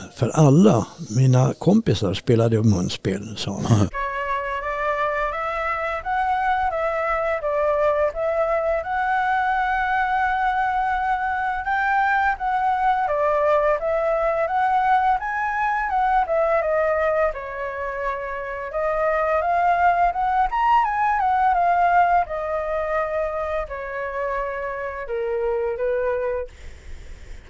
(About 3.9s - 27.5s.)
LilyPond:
\new Staff \with { instrumentName = "flute" } { \time 4/4 \tempo 4 = 85 cis''4 d''4 e''4 fis''4 | e''4 d''4 e''4 fis''4~ | fis''2. g''4 | fis''4 d''4 e''4 fis''4 |
gis''4 fis''8 e''8 dis''4 cis''4~ | cis''4 dis''4 f''4 fis''8 ais''8 | gis''8 fis''8 f''4 dis''2 | cis''2 ais'4 b'4 | }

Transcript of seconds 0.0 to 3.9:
För alla mina kompisar spelade munspel, sa han.